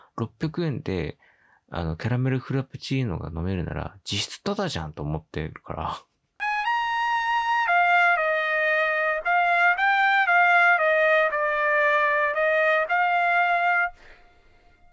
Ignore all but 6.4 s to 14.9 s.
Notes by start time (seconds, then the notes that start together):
6.40 G#5
6.64 A#5
7.67 F5
8.17 D#5
9.24 F5
9.77 G5
10.27 F5
10.78 D#5
11.31 D5
12.34 D#5
12.88 F5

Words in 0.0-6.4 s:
600円で、あの、キャラメルフラペチーノが飲めるなら、実質タダじゃんと思ってるから、